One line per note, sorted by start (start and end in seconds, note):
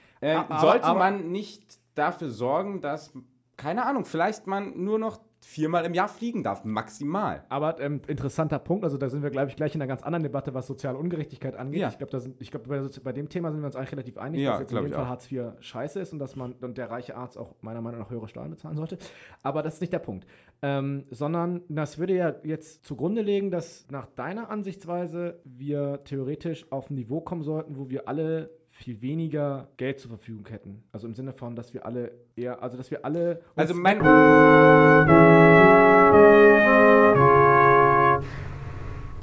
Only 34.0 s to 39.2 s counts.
34.00 35.05 D#3
34.00 35.05 C4
34.00 35.06 A4
34.00 35.07 F#5
35.05 35.57 E3
35.05 36.62 C#4
35.05 38.22 G#4
35.05 36.12 E5
35.57 36.10 F#3
36.12 37.14 G#3
36.12 37.15 D#5
36.62 37.15 C4
37.14 38.20 C#3
37.14 38.21 F4
37.14 38.20 C#5